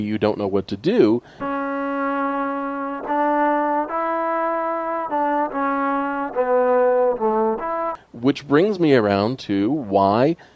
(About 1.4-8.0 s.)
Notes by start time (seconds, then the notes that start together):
1.40 C#4
3.07 D4
3.88 E4
5.09 D4
5.51 C#4
6.34 B3
7.16 A3
7.59 E4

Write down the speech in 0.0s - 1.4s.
You don't know what to do,